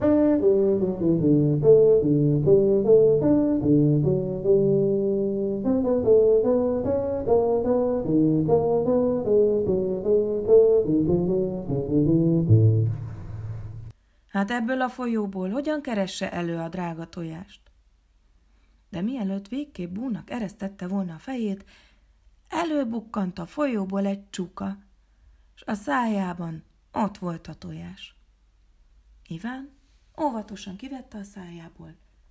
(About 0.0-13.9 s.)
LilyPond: \new Staff \with { instrumentName = "tuba" } { \time 4/4 \tempo 4 = 149 d'4 g4 fis8 e8 d4 | a4 d4 g4 a4 | d'4 d4 fis4 g4~ | g2 c'8 b8 a4 |
b4 cis'4 ais4 b4 | dis4 ais4 b4 gis4 | fis4 gis4 a4 dis8 f8 | fis4 cis8 d8 e4 a,4 | }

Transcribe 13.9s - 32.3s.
Hát ebből a folyóból hogyan keresse elő a drága tojást? De mielőtt végképp búnak eresztette volna a fejét, előbukkant a folyóból egy csuka, és a szájában ott volt a tojás. Iván óvatosan kivette a szájából,